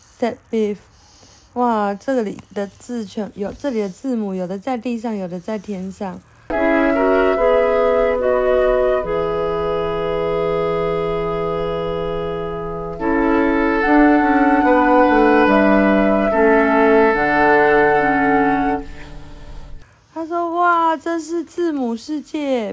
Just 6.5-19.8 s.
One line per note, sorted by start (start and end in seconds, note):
6.50 7.36 C#4
6.50 6.95 E4
6.50 6.92 G#4
6.50 8.17 E5
6.95 7.36 F#4
6.95 7.36 A#4
7.36 9.03 B3
7.36 8.18 G#4
7.36 12.98 B4
8.18 9.02 F#4
8.18 9.03 D#5
9.02 12.99 E3
9.02 12.98 G#4
9.02 13.80 E5
12.98 13.82 C#4
12.98 13.82 E4
12.98 14.65 A4
13.80 16.30 D4
13.80 14.20 D4
13.80 15.47 F#5
14.20 14.62 C#4
14.62 15.04 B3
14.62 16.31 B4
15.09 15.46 A3
15.46 16.30 G3
15.46 17.14 E5
16.30 17.14 A3
16.30 17.13 C#4
16.30 18.81 A4
17.13 18.80 D3
17.13 17.96 D4
17.13 18.81 F#5
17.99 18.82 C#4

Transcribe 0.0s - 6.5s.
said Biff. 哇，这里的字全有，这里的字母有的在地上，有的在天上。